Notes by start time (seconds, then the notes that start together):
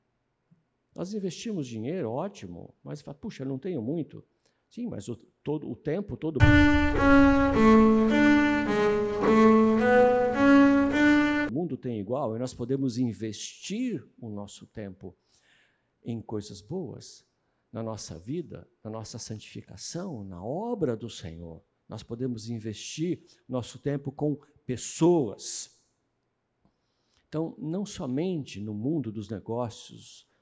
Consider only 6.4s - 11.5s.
6.40 D4
6.97 C#4
7.54 A3
8.10 D4
8.66 G#3
9.26 A3
9.79 B3
10.34 C#4
10.92 D4